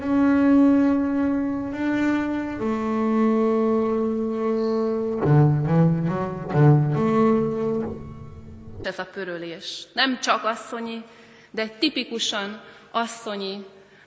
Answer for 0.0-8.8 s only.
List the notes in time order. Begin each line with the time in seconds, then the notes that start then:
0.00 C#4
1.72 D4
2.59 A3
5.25 D3
5.66 E3
6.08 F#3
6.53 D3
6.95 A3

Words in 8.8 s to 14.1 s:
ez a pörölés. Nem csak asszonyi, de egy tipikusan asszonyi